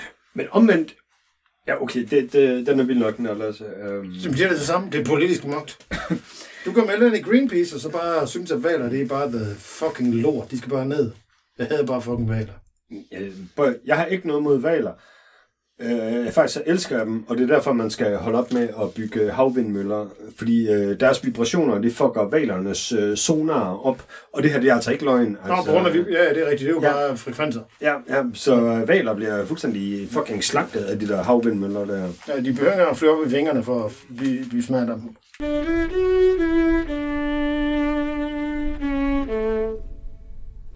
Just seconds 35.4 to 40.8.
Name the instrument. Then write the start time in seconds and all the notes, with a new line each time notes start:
viola
35.40 D4
35.64 E4
35.90 F#4
36.38 E4
36.86 D4
38.80 C#4
39.27 A3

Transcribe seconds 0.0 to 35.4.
Men omvendt, ja okay, det, det, den er vild nok, den er altså, Så det er det samme. Det er politisk magt. Du kan melde dig i Greenpeace, og så bare synes, at valer, det er bare the fucking lort. De skal bare ned. Jeg havde bare fucking valer. Jeg har ikke noget mod valer. Øh, faktisk så elsker jeg dem, og det er derfor, man skal holde op med at bygge havvindmøller, fordi øh, deres vibrationer, det fucker valernes øh, sonar op, og det her, det er altså ikke løgn. Nå, Altså, på grund af, ja, det er rigtigt. Det er jo Ja. bare frekvenser. Ja, ja, så øh, valer bliver fuldstændig fucking slagtet af de der havvindmøller der. Ja, de behøver at flyve op i vingerne for at blive, blive smadret